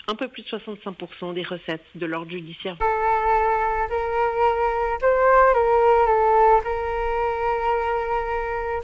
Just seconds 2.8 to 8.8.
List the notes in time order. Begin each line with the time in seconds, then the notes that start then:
2.80 A4
3.89 A#4
5.01 C5
5.53 A#4
6.06 A4
6.64 A#4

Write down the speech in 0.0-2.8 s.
un peu plus de 65% des recettes de l'ordre judiciaire